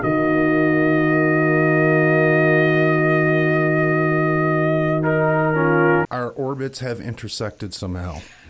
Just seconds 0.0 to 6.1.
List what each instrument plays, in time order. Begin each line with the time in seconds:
0.00 tuba D#3, trombone A#3, horn F#4, trumpet D#5
5.01 trombone D#4, trumpet A#4
5.54 trombone C#4, horn F4